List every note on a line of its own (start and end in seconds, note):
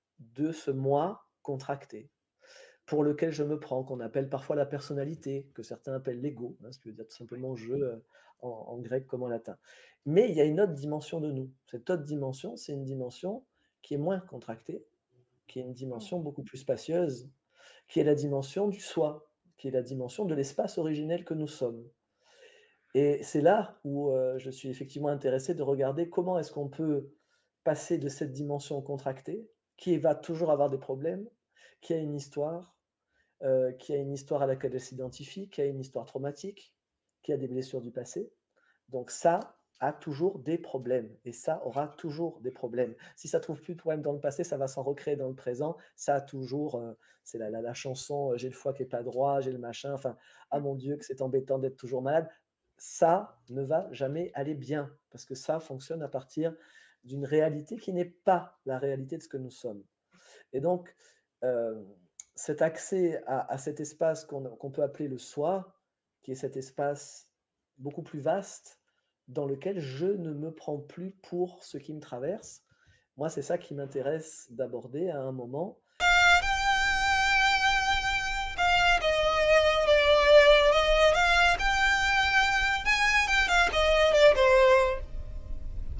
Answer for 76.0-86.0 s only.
76.00 76.41 F5
76.41 78.56 G5
78.57 79.00 F5
79.01 79.86 D#5
79.86 80.72 D5
80.72 81.14 D#5
81.14 81.57 F5
81.59 82.85 G5
82.85 83.27 G#5
83.27 83.48 G5
83.48 83.69 F5
83.72 84.13 D#5
84.13 84.34 D5
84.35 84.99 C5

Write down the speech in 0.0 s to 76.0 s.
de ce moi contracté, pour lequel je me prends, qu'on appelle parfois la personnalité, que certains appellent l'ego, hein, ce qui veut dire tout simplement je euh, en, grec comme en latin. Mais il y a une autre dimension de nous. Cette autre dimension, c'est une dimension qui est moins contractée, qui est une dimension beaucoup plus spacieuse, qui est la dimension du soi, qui est la dimension de l'espace originel que nous sommes. Et c'est là où euh, je suis effectivement intéressé de regarder comment est-ce qu'on peut passer de cette dimension contractée, qui va toujours avoir des problèmes, qui a une histoire, euh, qui a une histoire à laquelle elle s'identifie, qui a une histoire traumatique, qui a des blessures du passé. Donc ça, a toujours des problèmes et ça aura toujours des problèmes. Si ça trouve plus de problèmes dans le passé, ça va s'en recréer dans le présent. Ça a toujours, euh, c'est la, la, chanson euh, j'ai le foie qui est pas droit, j'ai le machin, enfin, ah mon Dieu, que c'est embêtant d'être toujours malade. Ça ne va jamais aller bien parce que ça fonctionne à partir d'une réalité qui n'est pas la réalité de ce que nous sommes. Et donc, cet accès à, cet espace qu'on peut appeler le soi, qui est cet espace beaucoup plus vaste, dans lequel je ne me prends plus pour ce qui me traverse. Moi, c'est ça qui m'intéresse d'aborder à un moment.